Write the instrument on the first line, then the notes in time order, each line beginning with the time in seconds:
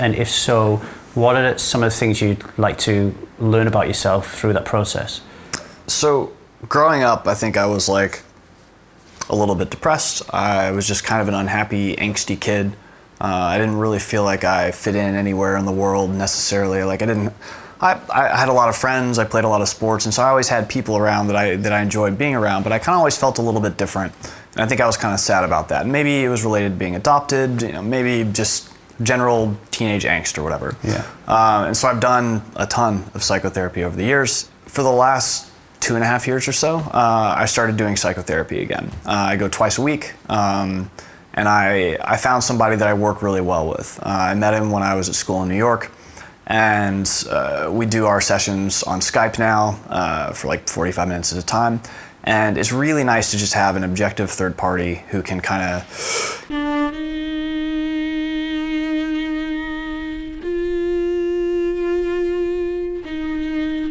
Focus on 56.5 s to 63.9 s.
viola
56.50 D4
56.92 D#4
60.42 F4
63.04 D#4